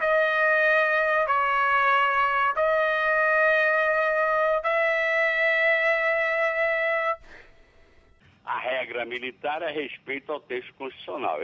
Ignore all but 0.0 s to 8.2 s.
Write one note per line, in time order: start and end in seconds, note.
0.00 1.26 D#5
1.26 2.54 C#5
2.55 4.63 D#5
4.63 7.18 E5